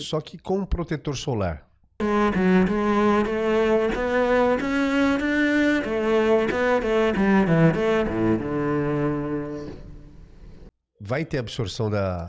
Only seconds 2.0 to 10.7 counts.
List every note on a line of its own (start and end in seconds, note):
2.00 2.32 G#3
2.35 2.67 F#3
2.67 3.25 G#3
3.25 3.89 A3
3.95 4.59 B3
4.60 5.19 C#4
5.19 5.83 D4
5.84 6.48 A3
6.51 6.82 B3
6.82 7.14 A3
7.16 7.47 G3
7.47 7.74 E3
7.74 8.06 A3
8.08 8.39 A2
8.39 9.67 D3